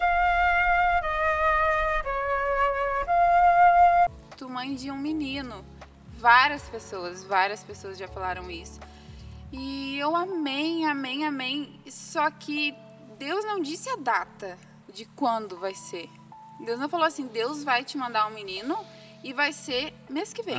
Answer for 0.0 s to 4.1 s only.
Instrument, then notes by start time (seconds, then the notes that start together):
flute
0.00 F5
1.01 D#5
2.03 C#5
3.06 F5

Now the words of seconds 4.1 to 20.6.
mãe de um menino. Várias pessoas, várias pessoas já falaram isso. E eu amei, amei, amei. Só que Deus não disse a data de quando vai ser. Deus não falou assim: Deus vai te mandar um menino e vai ser mês que vem.